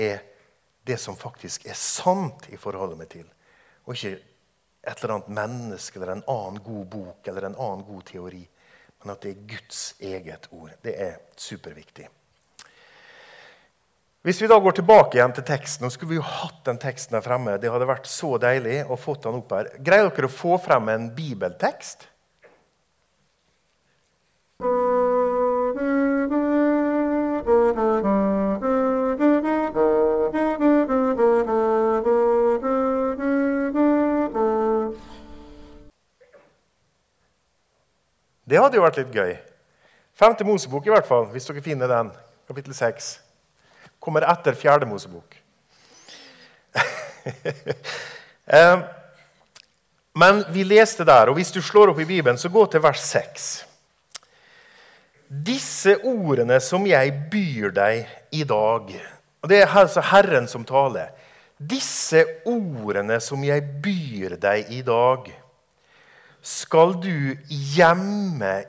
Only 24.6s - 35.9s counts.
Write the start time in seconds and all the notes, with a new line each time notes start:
24.60 B3
25.74 C#4
26.28 D4
27.45 A#3
27.74 A3
28.02 G3
28.60 C4
29.18 D4
29.42 D#4
29.74 D#3
30.32 D#4
30.58 D4
30.87 C4
31.16 A#3
31.45 A3
32.02 A#3
32.61 C4
33.17 C#4
33.72 D4
34.33 A3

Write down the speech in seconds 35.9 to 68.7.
Det hadde jo vært litt gøy. Femte Mosebok, i hvert fall, hvis dere finner den. Kapittel 6. Kommer etter fjerde Mosebok. Eh, men vi leste der, og hvis du slår opp i Bibelen, så gå til vers 6. Disse ordene som jeg byr deg i dag og Det er altså Herren som taler. Disse ordene som jeg byr deg i dag, skal du gjemme